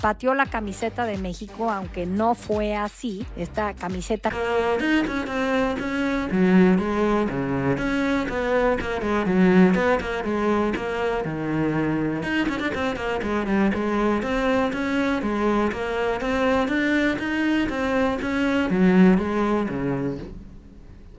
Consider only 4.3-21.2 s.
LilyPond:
\new Staff \with { instrumentName = "cello" } { \time 4/4 \tempo 4 = 121 ais4 dis'8 cis'8 c'4 cis'4 | fis4 gis4 cis4 cis'4 | b4 ais8 gis8 fis4 b8 ais8 | gis4 ais4 dis2 |
dis'8 cis'16 d'16 c'8 ais8 gis8 g8 gis4 | c'4 cis'4 gis4 ais4 | c'4 d'4 dis'4 c'4 | cis'4 fis4 gis4 cis4 | }